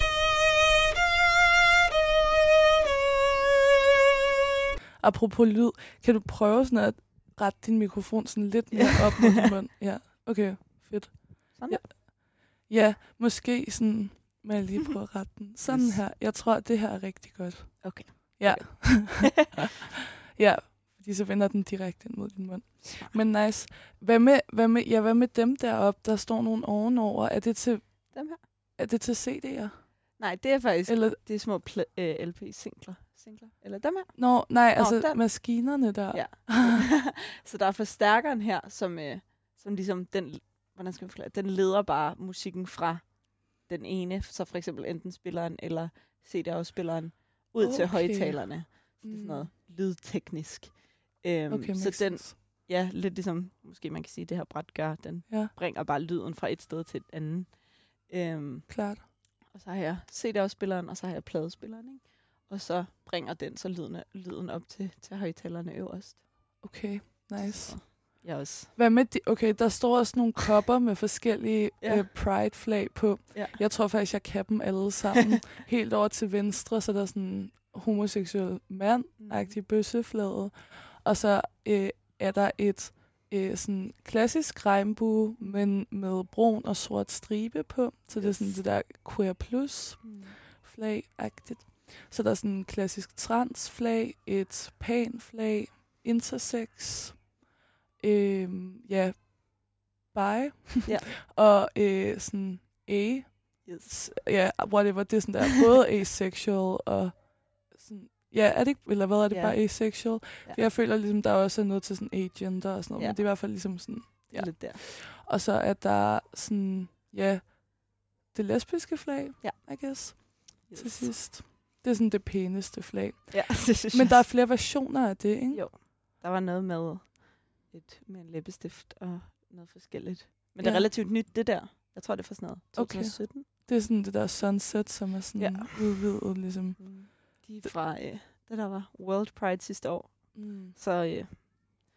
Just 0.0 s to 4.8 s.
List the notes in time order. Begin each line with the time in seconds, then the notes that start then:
0.00 D#5
0.95 F5
1.90 D#5
2.85 C#5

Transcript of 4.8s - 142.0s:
Apropos lyd, kan du prøve sådan at rette din mikrofon sådan lidt mere op mod din mund? Ja, okay, fedt. Sådan Ja. Ja, måske sådan, må jeg lige prøve at rette den. Sådan Yes. her. Jeg tror, det her er rigtig godt. Okay. Ja. ja, fordi så vender den direkte ind mod din mund. Men nice. Hvad med, hvad med, ja, hvad med dem deroppe, der står nogen ovenover? Er det til, Dem her? er det til CD'er? Nej, det er faktisk Eller, det er små pl- øh, LP-singler. Singler. Eller dem her. nå, nej, Nå, altså den. maskinerne der. Ja. så der er forstærkeren her, som, øh, som ligesom den, hvordan skal man forklare, den leder bare musikken fra den ene, så for eksempel enten spilleren eller CD-afspilleren, ud til Okay. højtalerne. Så det er sådan Mm. noget lydteknisk. Øhm, Okay, så den, ja, lidt ligesom, måske man kan sige, det her bræt gør, den Ja. bringer bare lyden fra et sted til et andet. Øhm, Klart. og så har jeg CD-afspilleren, og så har jeg pladespilleren, ikke? Og så bringer den så lyden, lyden op til, til højtalerne øverst. Okay, nice. Så jeg også. Hvad med de, okay, der står også nogle kopper med forskellige Ja. øh, pride-flag på. Ja. Jeg tror faktisk, jeg kan dem alle sammen. Helt over til venstre, så der er sådan en homoseksuel mand, Mm. bøsseflade. Og så øh, er der et øh, sådan klassisk regnbue, men med brun og sort stribe på. Så det er sådan Yes. det der queer plus Mm. flag-agtigt. Så der er sådan en klassisk transflag, et pan-flag, intersex, øhm, ja, bi, Ja. og øh, sådan a, Yes. ja, whatever, det er sådan der, både asexual og sådan, ja, er det ikke, eller hvad er det, Ja. bare asexual? For jeg føler ligesom, der er også noget til sådan agender og sådan noget, Ja. men det er i hvert fald ligesom sådan, er Ja. lidt der. og så er der sådan, ja, det lesbiske flag, Ja. I guess, Yes. til sidst. Det er sådan det pæneste flag. Ja, det synes Men der er flere versioner af det, ikke? Jo. Der var noget med, et, med en læbestift og noget forskelligt. Men det er Ja. relativt nyt, det der. Jeg tror, det er fra sådan noget Okay. 2017. Det er sådan det der sunset, som er sådan Ja. ja. udvidet, ligesom. Mm. De er fra, øh, det der var World Pride sidste år. Mm. Så, øh,